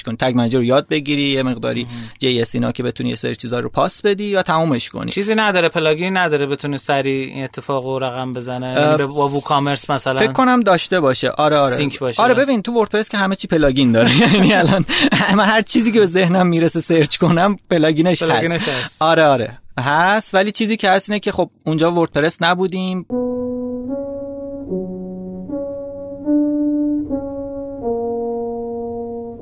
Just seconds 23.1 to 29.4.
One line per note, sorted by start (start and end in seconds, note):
23.10 23.87 B3
23.87 24.66 C#4
24.69 25.48 F#3
25.48 26.24 C#4
26.24 27.03 D4
27.09 27.81 C#4
27.81 29.39 A#3